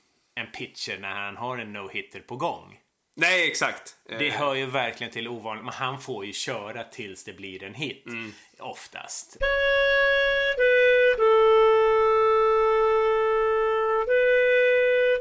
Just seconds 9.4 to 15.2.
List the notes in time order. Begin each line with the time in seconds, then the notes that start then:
9.41 C#5
10.57 B4
11.17 A4
14.06 B4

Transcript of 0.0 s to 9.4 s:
en pitcher när han har en no-hitter på gång. Nej, exakt. Det Eh, hör ju verkligen till ovanligt, men han får ju köra tills det blir en hit. Oftast.